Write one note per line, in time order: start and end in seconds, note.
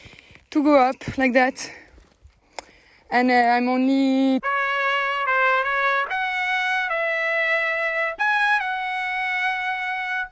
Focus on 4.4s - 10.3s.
4.42 5.26 C#5
5.26 5.63 C5
5.63 6.05 C#5
6.10 6.89 F#5
6.89 8.15 E5
8.18 8.60 G#5
8.60 10.28 F#5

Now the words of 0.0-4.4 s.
to go up like that. And uh, I'm only